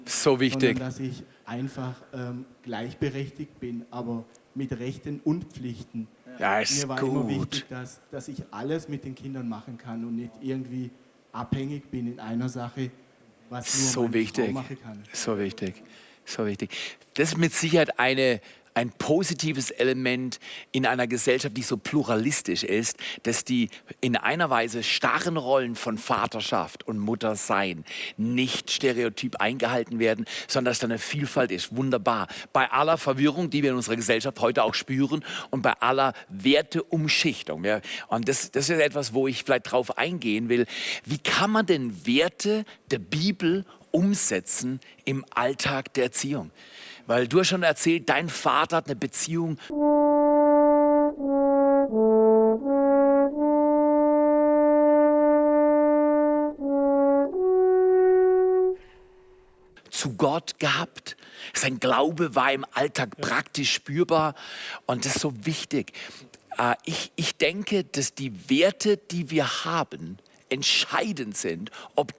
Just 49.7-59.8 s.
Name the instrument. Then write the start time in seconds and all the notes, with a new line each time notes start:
horn
49.70 D4
51.17 C#4
51.88 A3
52.58 C#4
53.30 D4
56.58 C#4
57.32 F#4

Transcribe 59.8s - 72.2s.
zu Gott gehabt. Sein Glaube war im Alltag praktisch spürbar und das ist so wichtig. Äh, ich, ich denke, dass die Werte, die wir haben, entscheidend sind, ob